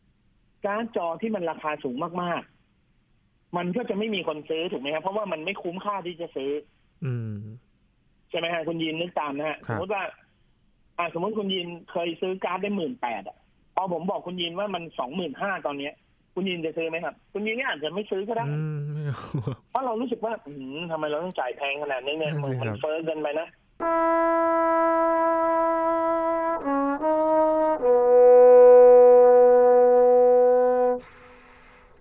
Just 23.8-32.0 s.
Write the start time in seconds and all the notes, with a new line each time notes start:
23.80 E4
26.61 C#4
27.00 D#4
27.79 B3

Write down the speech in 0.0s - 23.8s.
การ์ดจอที่มันราคาสูงมากๆ มันก็จะไม่มีคนซื้อถูกไหมครับ เพราะว่ามันไม่คุ้มค่าที่จะซื้ออืมใช่ไหมฮะคุณยินนึกตามนะฮะครัสบมมติว่าอ่า สมมติคุณยินเคยซื้อการ์ดได้หมื่นแปดอะพอผมบอกคุณยินว่ามันสองหมื่นห้าตอนเนี้ยคุณยินจะซื้อไหมครับ คุณยินเนี่ยอาจจะไม่ซื้อก็ได้อืมไม่เอาเพราะเรารู้สึกว่าอืมทำไมเราต้องจ่ายแพงขนาดนี้เนี่ยนั่นมัสินครับมันเฟ้อเกินไปนะ